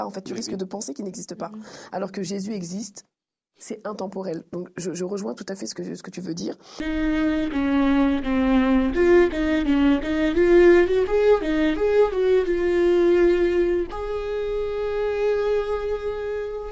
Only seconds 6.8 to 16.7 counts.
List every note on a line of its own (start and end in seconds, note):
6.80 7.51 D#4
7.52 8.22 C#4
8.22 8.93 C4
8.94 9.30 F4
9.32 9.65 D#4
9.65 10.00 C#4
10.02 10.35 D#4
10.35 10.87 F4
10.87 11.04 F#4
11.06 11.41 G#4
11.41 11.76 D#4
11.76 12.11 G#4
12.11 12.45 F#4
12.45 13.86 F4
13.90 16.72 G#4